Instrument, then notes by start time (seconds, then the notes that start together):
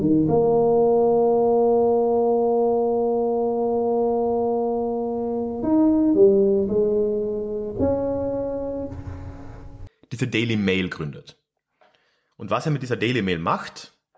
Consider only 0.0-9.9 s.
tuba
0.00 D#3
0.28 A#3
5.62 D#4
6.14 G3
6.68 G#3
7.79 C#4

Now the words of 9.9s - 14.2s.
diese Daily Mail gründet. Und was er mit dieser Daily Mail macht,